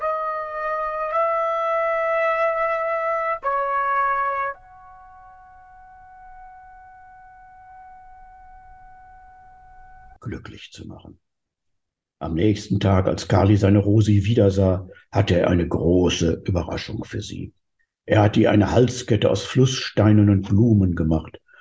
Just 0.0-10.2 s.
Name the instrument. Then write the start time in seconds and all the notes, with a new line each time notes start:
trumpet
0.00 D#5
1.12 E5
3.43 C#5
4.53 F#5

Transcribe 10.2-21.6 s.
glücklich zu machen. Am nächsten Tag, als Kali seine Rosi wiedersah, hatte er eine große Überraschung für sie. Er hatte ihr eine Halskette aus Flusssteinen und Blumen gemacht,